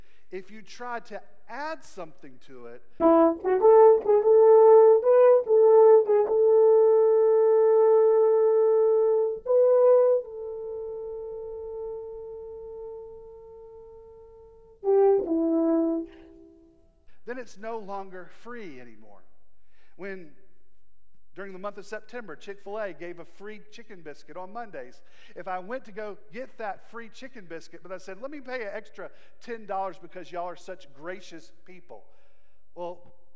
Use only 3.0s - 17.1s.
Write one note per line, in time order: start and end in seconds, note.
3.00 3.39 E4
3.43 3.60 F#4
3.60 4.01 A4
4.05 4.22 G#4
4.22 5.02 A4
5.02 5.43 B4
5.46 6.06 A4
6.06 6.26 G#4
6.27 9.43 A4
9.45 10.24 B4
10.24 14.83 A4
14.83 15.24 G4
15.26 16.07 E4